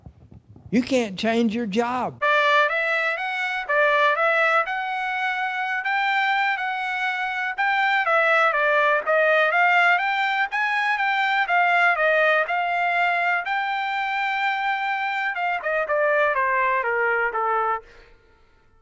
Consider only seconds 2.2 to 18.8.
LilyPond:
\new Staff \with { instrumentName = "trumpet" } { \time 4/4 \tempo 4 = 123 d''4 e''4 fis''4 d''4 | e''4 fis''2~ fis''8 g''8~ | g''4 fis''2 g''4 | e''4 d''4 dis''4 f''4 |
g''4 gis''4 g''4 f''4 | dis''4 f''2 g''4~ | g''2. f''8 dis''8 | d''4 c''4 ais'4 a'4 | }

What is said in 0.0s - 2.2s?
You can't change your job.